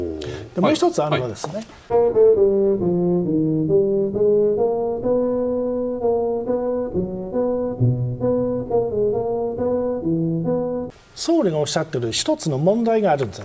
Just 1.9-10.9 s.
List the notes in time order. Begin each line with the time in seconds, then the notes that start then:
1.90 A#3
2.13 A3
2.35 G3
2.80 F3
3.24 D#3
3.68 G3
4.13 G#3
4.57 A#3
5.03 B3
6.01 A#3
6.46 B3
6.94 F#3
7.32 B3
7.79 B2
8.20 B3
8.69 A#3
8.91 G#3
9.12 A#3
9.57 B3
10.02 E3
10.44 B3